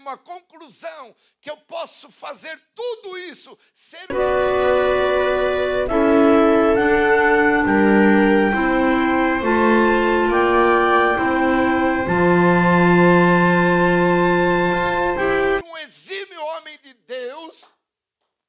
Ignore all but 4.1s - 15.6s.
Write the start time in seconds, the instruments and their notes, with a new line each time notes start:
4.10 double bass B3, clarinet F#4, viola B4
4.17 clarinet D5
5.88 double bass C#4, clarinet E4 E5, viola A4
6.75 double bass D4, clarinet D4 F#5
7.65 double bass G3, viola A#4, clarinet G5
8.52 double bass C4, clarinet E4, viola C5
9.41 double bass A3, clarinet F4 A5
10.28 double bass A#3, viola D5, clarinet G5
11.15 double bass C4, clarinet E4, viola C5
12.05 double bass F3, clarinet F4 A5
14.71 double bass F4
15.16 double bass E4, clarinet G4 G5